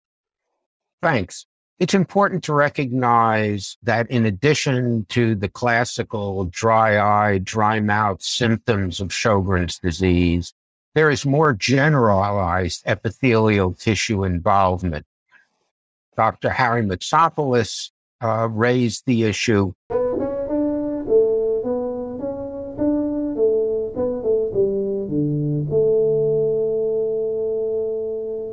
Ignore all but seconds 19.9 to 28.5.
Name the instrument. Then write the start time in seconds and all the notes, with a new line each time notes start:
tuba
19.90 B3
20.19 C#4
20.47 D4
21.08 A3
21.63 B3
22.19 C#4
22.78 D4
23.35 A3
23.95 B3
24.22 A3
24.53 G3
25.08 D3
25.70 A3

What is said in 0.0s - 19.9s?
Thanks. It's important to recognize that in addition to the classical dry eye, dry mouth symptoms of Sjogren's disease, there is more generalized epithelial tissue involvement. Dr. Harry Moutsopoulos uh, raised the issue